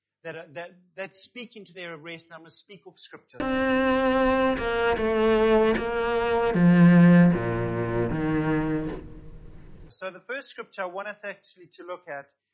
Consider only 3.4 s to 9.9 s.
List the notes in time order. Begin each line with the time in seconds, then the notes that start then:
3.40 C4
4.57 A#3
4.97 A3
5.77 A#3
6.54 F3
7.33 A#2
8.10 D#3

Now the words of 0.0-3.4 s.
that, are, that, that speak into their rest, and I'm going to speak of scripture.